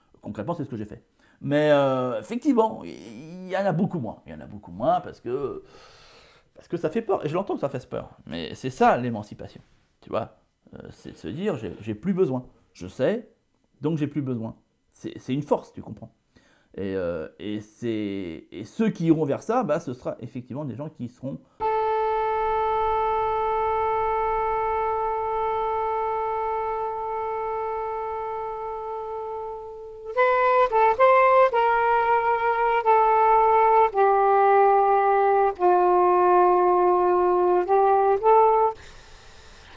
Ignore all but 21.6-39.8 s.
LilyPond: \new Staff \with { instrumentName = "saxophone" } { \time 4/4 \tempo 4 = 112 a'1~ | a'1~ | a'1~ | a'1 |
b'4 a'8 c''4 ais'4.~ | ais'4 a'2 g'4~ | g'2 f'2~ | f'2 g'4 a'4 | }